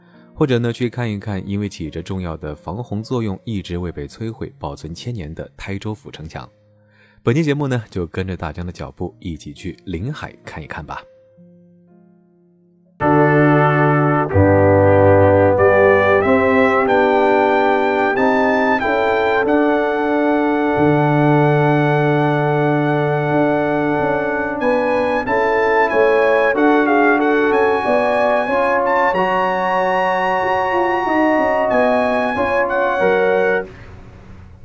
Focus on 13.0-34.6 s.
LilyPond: <<
  \new Staff \with { instrumentName = "trumpet" } { \time 4/4 \tempo 4 = 93 a'2 g'2 | d''4 e''4 g''2 | a''4 g''4 fis''2~ | fis''1~ |
fis''2 gis''4 a''4 | gis''4 fis''8 f''8 fis''8 gis''4.~ | gis''8 a''8 ais''2.~ | ais''4 gis''4. fis''4. | }
  \new Staff \with { instrumentName = "horn" } { \time 4/4 fis'2 d'2 | g'1~ | g'4 a'2.~ | a'1~ |
a'2 b'4 a'4 | cis''4 a'8 gis'8 a'4 d''4 | cis''1 | dis''2 cis''2 | }
  \new Staff \with { instrumentName = "trombone" } { \time 4/4 d'2 b2~ | b4 c'4 d'2 | dis'4 e'4 d'2~ | d'1~ |
d'2. e'4~ | e'4 fis'2. | f'4 fis'2.~ | fis'2 f'4 ais'4 | }
  \new Staff \with { instrumentName = "tuba" } { \time 4/4 d2 g,2 | g4 c'4 b2 | c'4 cis'4 d'2 | d1 |
d'4 cis'4 b4 cis'4 | a4 d'4. cis'8 b4 | cis'4 fis2 fis'8 f'8 | dis'8 cis'8 b4 cis'4 fis4 | }
>>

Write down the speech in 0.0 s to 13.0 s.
或者呢，去看一看，因为起着重要的防洪作用，一直未被摧毁、保存千年的台州府城墙。本期节目呢，就跟着大江的脚步，一起去临海看一看吧。